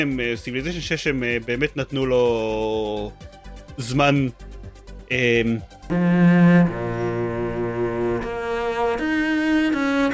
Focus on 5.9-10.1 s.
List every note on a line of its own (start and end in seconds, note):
5.90 6.67 F3
6.68 8.21 A#2
8.23 8.98 A#3
8.98 9.73 D#4
9.73 10.11 C#4